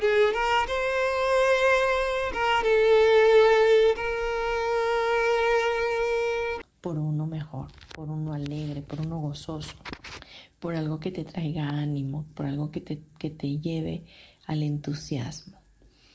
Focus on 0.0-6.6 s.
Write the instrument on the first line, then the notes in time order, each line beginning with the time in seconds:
violin
0.00 G#4
0.33 A#4
0.67 C5
2.33 A#4
2.63 A4
3.95 A#4